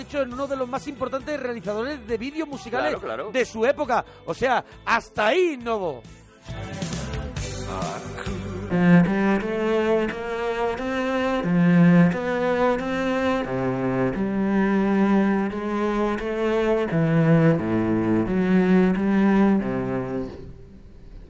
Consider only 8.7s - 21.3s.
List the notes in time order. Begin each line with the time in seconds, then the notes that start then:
8.70 F3
9.06 G3
9.40 A3
10.11 A#3
10.78 C4
11.43 F3
12.12 B3
12.79 C4
13.44 C3
14.15 G3
15.50 G#3
16.19 A3
16.91 E3
17.58 A2
18.26 F#3
18.96 G3
19.59 C3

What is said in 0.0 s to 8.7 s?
dicho, en uno de los más importantes realizadores de vídeos musicales Claro, claro. de su época. O sea, hasta ahí innovó. I could